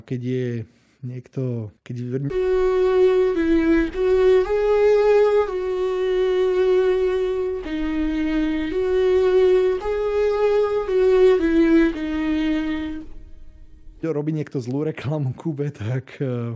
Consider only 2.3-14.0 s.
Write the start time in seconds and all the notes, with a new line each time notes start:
2.30 F#4
3.35 E4
3.94 F#4
4.44 G#4
5.48 F#4
7.64 D#4
8.71 F#4
9.80 G#4
10.87 F#4
11.39 E4
11.93 D#4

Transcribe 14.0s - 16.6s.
robí niekto zlú reklamu Kube, tak uh,